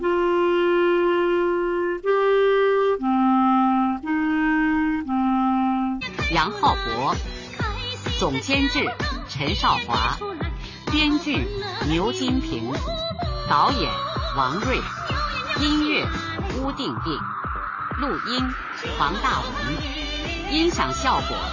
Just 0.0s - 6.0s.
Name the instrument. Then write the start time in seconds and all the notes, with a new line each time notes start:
clarinet
0.00 F4
2.03 G4
2.98 C4
4.02 D#4
5.04 C4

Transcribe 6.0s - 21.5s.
杨浩博，总监制陈少华，编剧牛金平，导演王瑞。音乐乌定定，录音黄大文，音响效果